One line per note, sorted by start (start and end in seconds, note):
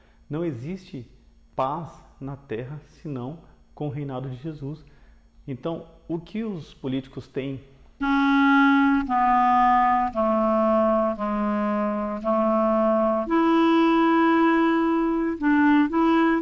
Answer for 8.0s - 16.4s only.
8.00 9.05 C#4
9.07 10.12 B3
10.13 11.16 A3
11.16 12.21 G#3
12.22 13.26 A3
13.26 15.37 E4
15.38 15.89 D4
15.89 16.42 E4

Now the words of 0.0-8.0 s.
Não existe paz na terra senão com o reinado de Jesus. Então, o que os políticos têm